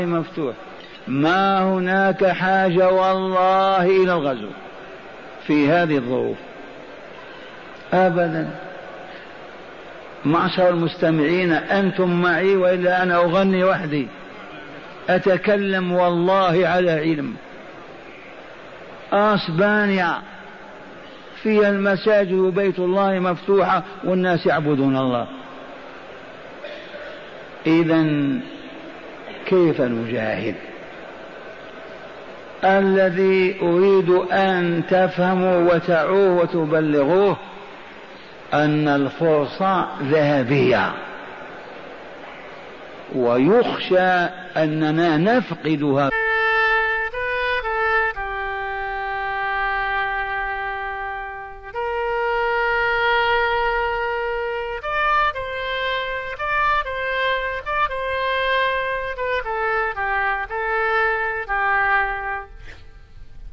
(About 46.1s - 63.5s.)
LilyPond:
\new Staff \with { instrumentName = "oboe" } { \time 4/4 \tempo 4 = 117 a'2 b'4 a'4 | g'1~ | g'2. ais'4~ | ais'1~ |
ais'4 d''4 c''2 | d''4 c''4. d''8 c''4~ | c''4. b'8 a'4 g'4 | a'2 g'2 | }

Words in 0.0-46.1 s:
مفتوح. ما هناك حاجة والله إلى الغزو في هذه الظروف. أبدا. معشر المستمعين أنتم معي وإلا أنا أغني وحدي. أتكلم والله على علم. أسبانيا. فيها المساجد وبيت الله مفتوحة والناس يعبدون الله. إذا كيف نجاهد؟ الذي أريد أن تفهموا وتعوه وتبلغوه أن الفرصة ذهبية. ويخشى أننا نفقدها